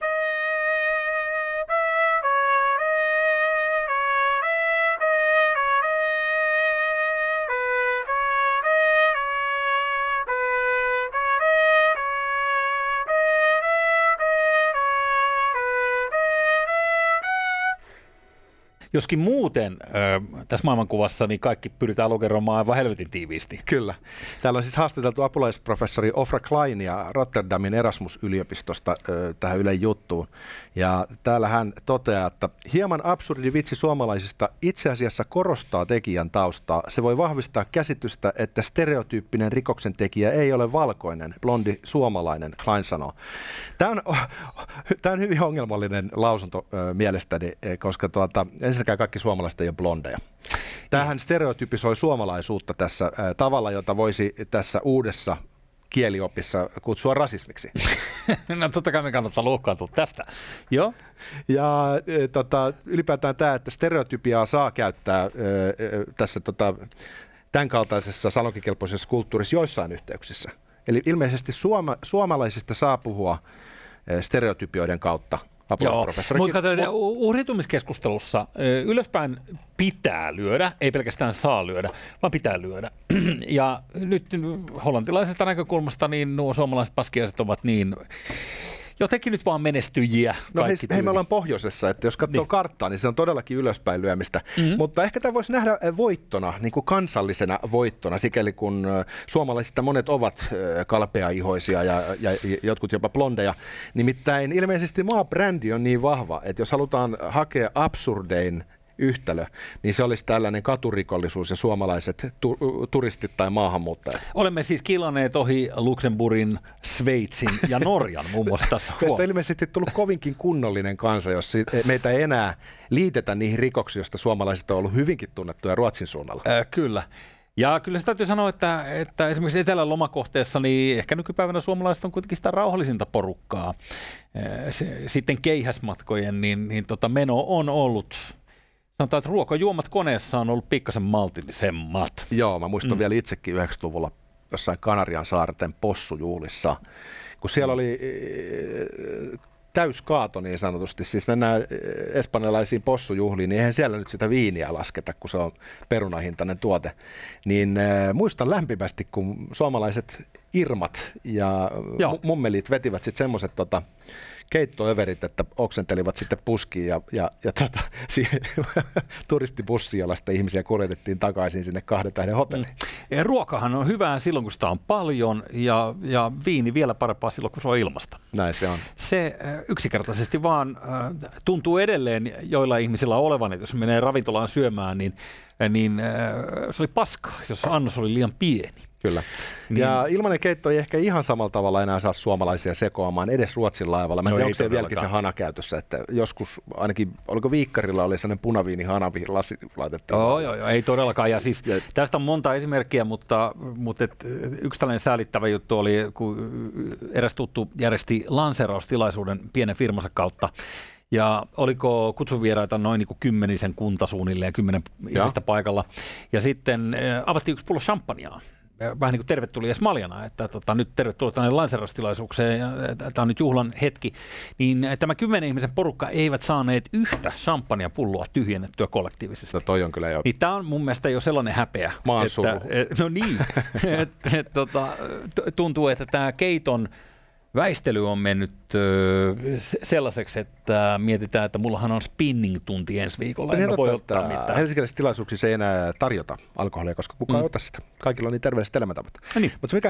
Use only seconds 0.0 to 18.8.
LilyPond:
\new Staff \with { instrumentName = "trumpet" } { \time 4/4 \tempo 4 = 108 dis''2. e''4 | cis''4 dis''2 cis''4 | e''4 dis''4 cis''8 dis''4.~ | dis''4. b'4 cis''4 dis''8~ |
dis''8 cis''2 b'4. | cis''8 dis''4 cis''2 dis''8~ | dis''8 e''4 dis''4 cis''4. | b'4 dis''4 e''4 fis''4 | }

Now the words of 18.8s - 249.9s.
Joskin muuten äh, tässä maailmankuvassa niin kaikki pyritään lokeroimaan aivan helvetin tiiviisti. Kyllä. Täällä on siis haastateltu apulaisprofessori Ofra Kleinia Rotterdamin Erasmus-yliopistosta äh, tähän Ylen juttuun. Ja täällä hän toteaa, että hieman absurdi vitsi suomalaisista itse asiassa korostaa tekijän taustaa. Se voi vahvistaa käsitystä, että stereotyyppinen rikoksen tekijä ei ole valkoinen, blondi suomalainen, Klein sanoo. Tämä on, tämä on hyvin ongelmallinen lausunto mielestäni, koska tuota, ensinnäkään kaikki suomalaiset ei ole blondeja. Tämähän stereotypisoi suomalaisuutta tässä tavalla, jota voisi tässä uudessa kieliopissa kutsua rasismiksi. no totta kai me kannattaa loukkaantua tästä. Joo. Ja e, tota, ylipäätään tämä, että stereotypiaa saa käyttää e, e, tässä tota, tämän kaltaisessa salonkikelpoisessa kulttuurissa joissain yhteyksissä. Eli ilmeisesti suoma, suomalaisista saa puhua e, stereotypioiden kautta mutta uhritumiskeskustelussa ylöspäin pitää lyödä, ei pelkästään saa lyödä, vaan pitää lyödä. Ja nyt hollantilaisesta näkökulmasta niin nuo suomalaiset paskiaiset ovat niin jotenkin nyt vaan menestyjiä. No hei, hei, me ollaan pohjoisessa, että jos katsoo niin. karttaa, niin se on todellakin ylöspäin lyömistä. Mm-hmm. Mutta ehkä tämä voisi nähdä eh, voittona, niin kuin kansallisena voittona, sikäli kun eh, suomalaisista monet ovat eh, kalpeaihoisia ja, ja jotkut jopa blondeja. Nimittäin ilmeisesti maabrändi on niin vahva, että jos halutaan hakea absurdein yhtälö, niin se olisi tällainen katurikollisuus ja suomalaiset tu- turistit tai maahanmuuttajat. Olemme siis kilanneet ohi Luxemburgin, Sveitsin ja Norjan muun muassa tässä. Tästä ilmeisesti tullut kovinkin kunnollinen kansa, jos meitä ei enää liitetä niihin rikoksiin, joista suomalaiset on ollut hyvinkin tunnettuja Ruotsin suunnalla. Äh, kyllä. Ja kyllä se täytyy sanoa, että, että esimerkiksi etelän lomakohteessa, niin ehkä nykypäivänä suomalaiset on kuitenkin sitä rauhallisinta porukkaa. Se, sitten keihäsmatkojen, niin, niin tota meno on ollut Sanotaan, että ruokajuomat koneessa on ollut pikkasen maltillisemmat. Joo, mä muistan mm. vielä itsekin 90-luvulla jossain Kanarian saarten possujuhlissa, kun siellä oli eh, täyskaato niin sanotusti, siis mennään eh, espanjalaisiin possujuhliin, niin eihän siellä nyt sitä viiniä lasketa, kun se on perunahintainen tuote. Niin äh, muistan lämpimästi, kun suomalaiset Irmat ja Joo. mummelit vetivät sitten semmoiset tota, keittoöverit, että oksentelivat sitten puskiin ja, ja, ja tota, siihen turistibussia, jolla sitten ihmisiä kuljetettiin takaisin sinne kahden tähden hotelliin. Mm. Ja ruokahan on hyvää silloin, kun sitä on paljon ja, ja viini vielä parempaa silloin, kun se on ilmasta. Näin se on. Se yksinkertaisesti vaan äh, tuntuu edelleen joilla ihmisillä olevan, että jos menee ravintolaan syömään, niin, niin äh, se oli paska, jos annos oli liian pieni. Kyllä. Niin. Ja ilmanen keitto ei ehkä ihan samalla tavalla enää saa suomalaisia sekoamaan edes Ruotsin laivalla. Mä en no tiedä, onko se vieläkin se hana käytössä, että joskus ainakin, oliko Viikkarilla oli sellainen punaviini hana, mihin lasi laitettiin. Joo, joo, joo, ei todellakaan. Ja siis ja, tästä on monta esimerkkiä, mutta, mutta et, yksi tällainen säälittävä juttu oli, kun eräs tuttu järjesti lanseeraustilaisuuden pienen firmansa kautta. Ja oliko kutsuvieraita noin niin kuin kymmenisen kunta suunnilleen, kymmenen ihmistä paikalla. Ja sitten avattiin yksi pullo champagnea vähän niin kuin tervetulia maljana, että tota, nyt tervetuloa tänne lanserostilaisuukseen ja tämä on nyt juhlan hetki, niin tämä kymmenen ihmisen porukka eivät saaneet yhtä champagnepulloa tyhjennettyä kollektiivisesti. No toi on kyllä jo. Niin tämä on mun mielestä jo sellainen häpeä. Että, et, no niin, et, et, tota, tuntuu, että tämä keiton väistely on mennyt sellaiseksi, että mietitään, että mullahan on spinning-tunti ensi viikolla, en voi ottaa mitään. Helsinkiläisissä tilaisuuksissa ei enää tarjota alkoholia, koska kukaan mm. ei ota sitä. Kaikilla on niin terveelliset elämäntavat. No niin. Mutta mikä